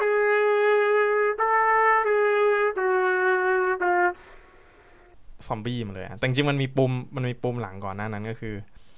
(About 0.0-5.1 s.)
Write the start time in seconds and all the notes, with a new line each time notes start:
0.00 G#4
1.38 A4
2.04 G#4
2.76 F#4
3.80 F4